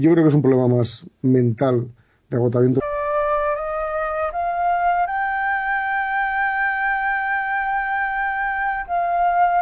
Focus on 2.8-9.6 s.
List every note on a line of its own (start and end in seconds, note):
2.80 3.55 D5
3.55 4.31 D#5
4.32 5.06 F5
5.06 8.86 G5
8.87 9.61 F5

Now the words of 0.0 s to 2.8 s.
yo creo que es un problema más mental de agotamiento